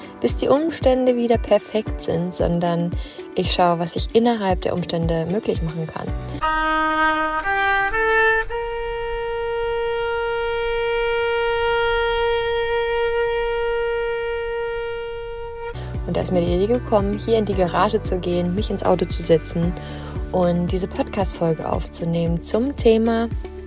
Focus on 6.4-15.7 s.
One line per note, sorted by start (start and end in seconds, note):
6.40 7.43 D#4
7.43 7.91 G4
7.91 8.43 A4
8.49 15.73 A#4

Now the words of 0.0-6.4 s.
bis die Umstände wieder perfekt sind, sondern ich schaue, was ich innerhalb der Umstände möglich machen kann.